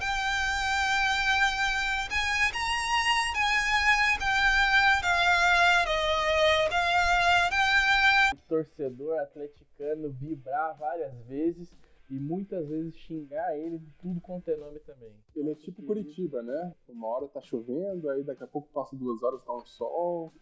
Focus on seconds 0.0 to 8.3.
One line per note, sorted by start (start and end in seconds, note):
0.00 2.08 G5
2.10 2.52 G#5
2.53 3.34 A#5
3.34 4.17 G#5
4.20 5.02 G5
5.02 5.85 F5
5.85 6.69 D#5
6.70 7.51 F5
7.51 8.32 G5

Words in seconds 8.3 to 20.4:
o torcedor atleticano vibrar várias vezes e muitas vezes xingar ele de tudo quanto é nome também. Ele é tipo Curitiba, né? Uma hora tá chovendo, aí daqui a pouco passa duas horas, tá um sol.